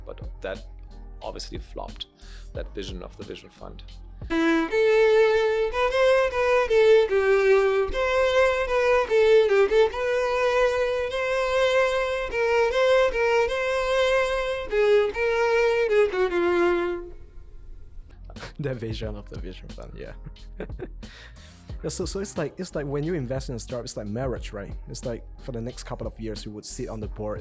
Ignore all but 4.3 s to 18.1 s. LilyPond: \new Staff \with { instrumentName = "violin" } { \time 4/4 \tempo 4 = 150 e'4 a'2~ a'8 b'8 | c''4 b'4 a'4 g'4~ | g'4 c''2 b'4 | a'4 g'8 a'8 b'2~ |
b'4 c''2. | ais'4 c''4 ais'4 c''4~ | c''2 gis'4 ais'4~ | ais'4 gis'8 fis'8 f'2 | }